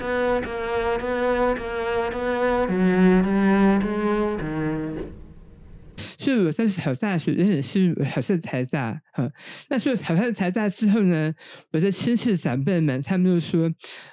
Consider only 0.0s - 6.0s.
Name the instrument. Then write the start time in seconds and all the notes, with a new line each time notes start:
cello
0.00 B3
0.44 A#3
0.99 B3
1.57 A#3
2.11 B3
2.68 F#3
3.24 G3
3.82 G#3
4.40 D#3